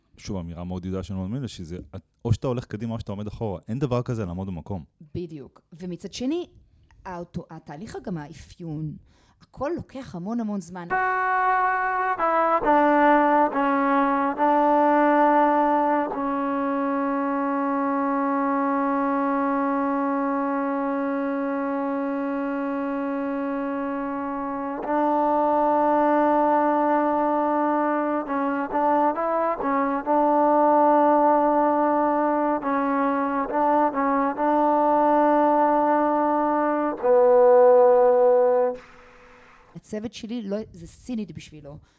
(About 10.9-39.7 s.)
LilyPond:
\new Staff \with { instrumentName = "trombone" } { \time 4/4 \tempo 4 = 69 fis'4. e'8 d'4 cis'4 | d'2 cis'2~ | cis'1~ | cis'1 |
d'1 | cis'8 d'8 e'8 cis'8 d'2~ | d'4 cis'4 d'8 cis'8 d'4~ | d'2 b2 | }